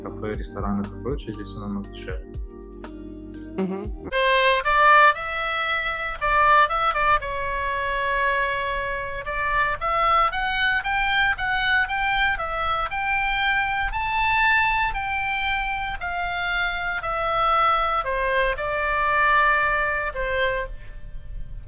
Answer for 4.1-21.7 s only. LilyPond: \new Staff \with { instrumentName = "oboe" } { \time 4/4 \tempo 4 = 116 c''4 d''4 e''2 | d''4 e''8 d''8 cis''2~ | cis''2 d''4 e''4 | fis''4 g''4 fis''4 g''4 |
e''4 g''2 a''4~ | a''4 g''2 f''4~ | f''4 e''2 c''4 | d''2. c''4 | }